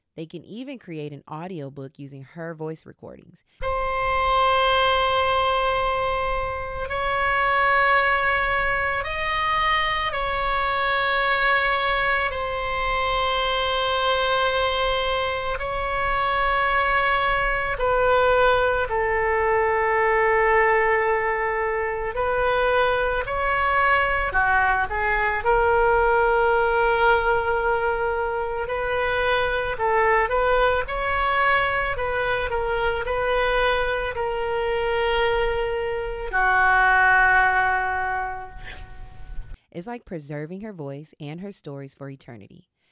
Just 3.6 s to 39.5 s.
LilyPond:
\new Staff \with { instrumentName = "oboe" } { \time 4/4 \tempo 4 = 55 c''2. cis''4~ | cis''4 dis''4 cis''2 | c''2. cis''4~ | cis''4 b'4 a'2~ |
a'4 b'4 cis''4 fis'8 gis'8 | ais'2. b'4 | a'8 b'8 cis''4 b'8 ais'8 b'4 | ais'2 fis'2 | }